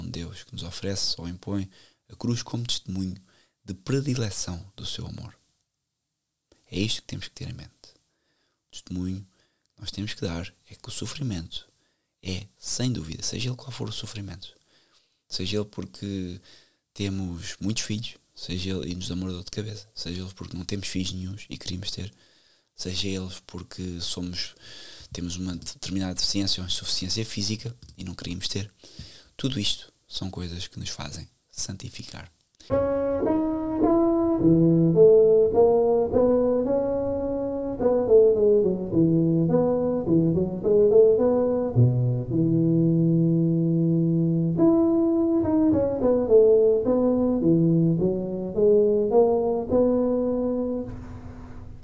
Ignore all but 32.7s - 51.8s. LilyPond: \new Staff \with { instrumentName = "tuba" } { \time 4/4 \tempo 4 = 106 cis'4 dis'4 e'4 e4 | a4 ais4 b4 cis'4~ | cis'4 b8 a8 gis8 fis8 e4 | b4 e8 fis8 gis8 a8 b4 |
b,4 e2.~ | e4 e'4. dis'8 cis'8 b8 | a4 b4 e4 fis4 | gis4 ais4 b2 | }